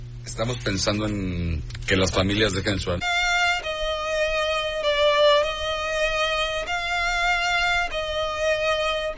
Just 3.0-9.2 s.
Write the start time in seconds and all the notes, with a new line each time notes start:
3.01 F5
3.63 D#5
4.83 D5
5.43 D#5
6.67 F5
7.91 D#5